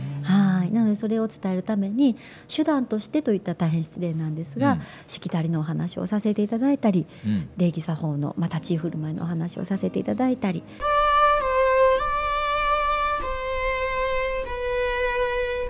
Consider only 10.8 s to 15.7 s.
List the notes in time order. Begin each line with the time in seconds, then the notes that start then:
10.80 D5
11.40 C5
11.98 D5
13.22 C5
14.45 B4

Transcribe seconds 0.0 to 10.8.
はい。なのでそれを伝えるために手段としてといったら大変失礼なんですが、うん、しきたりのお話をさせていただいたり、うん、礼儀作法の、まあ、立ち居振る舞いのお話をさせていただいたり